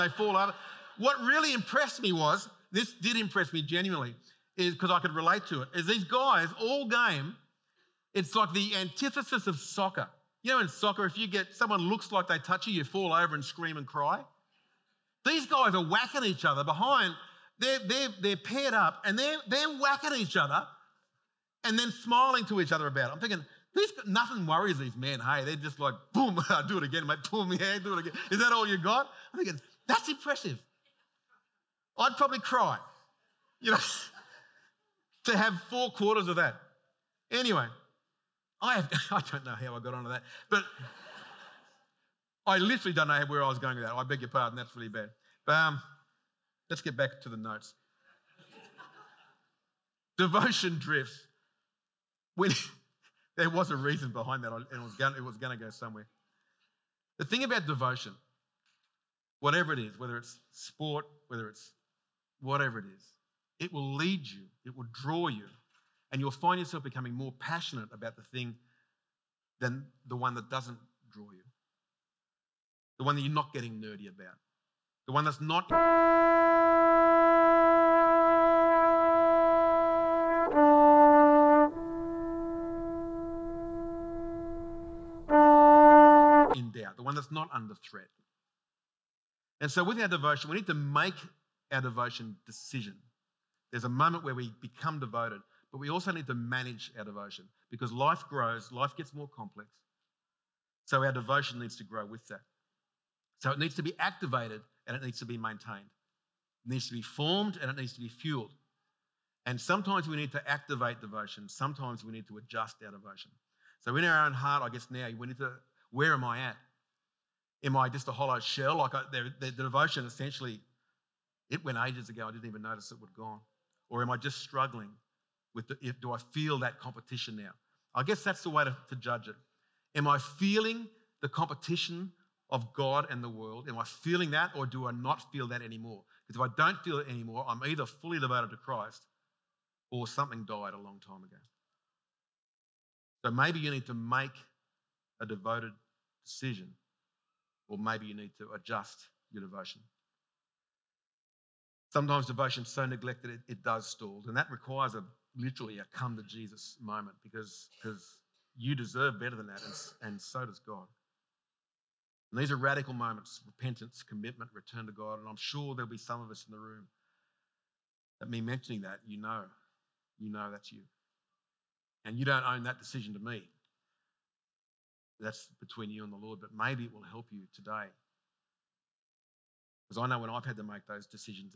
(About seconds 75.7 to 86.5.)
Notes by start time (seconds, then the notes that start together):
75.70 E4
80.51 D4
81.69 E4
85.28 D4